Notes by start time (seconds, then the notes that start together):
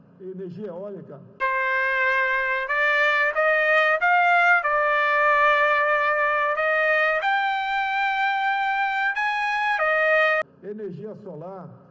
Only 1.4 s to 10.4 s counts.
1.40 C5
2.67 D5
3.34 D#5
4.00 F5
4.63 D5
6.56 D#5
7.21 G5
9.15 G#5
9.79 D#5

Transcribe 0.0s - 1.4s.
energia eólica,